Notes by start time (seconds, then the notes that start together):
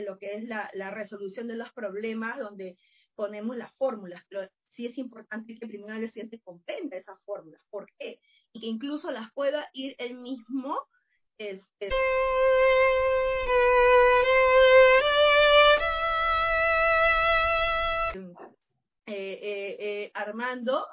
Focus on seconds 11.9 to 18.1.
11.90 C5
13.46 B4
14.23 C5
15.01 D5
15.79 E5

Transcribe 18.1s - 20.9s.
eh, eh, eh, armando